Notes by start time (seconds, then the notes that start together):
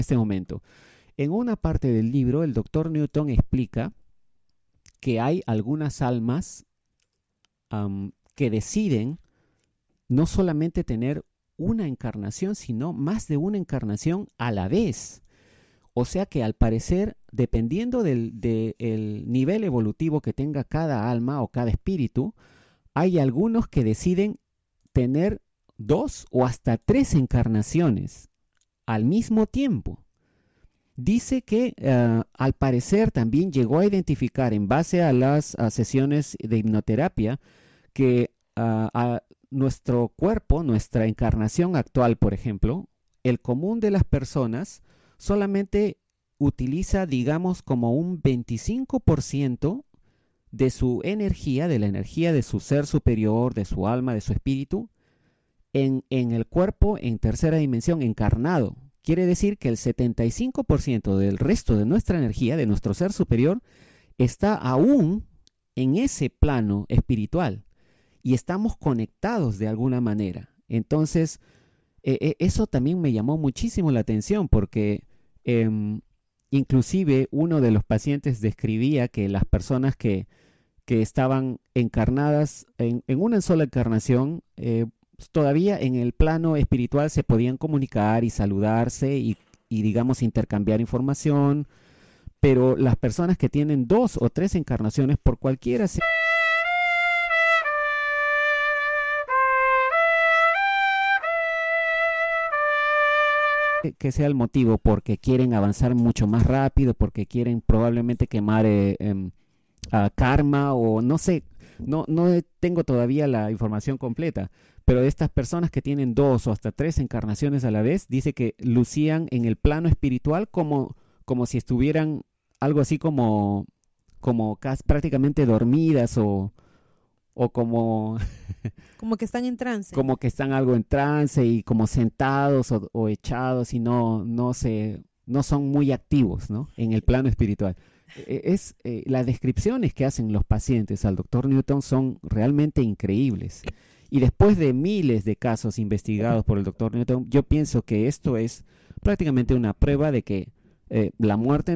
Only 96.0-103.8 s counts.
96.00 E5
96.64 F5
97.29 E5
97.64 D5
99.28 C5
99.90 E5
100.54 G5
101.22 E5
102.51 D5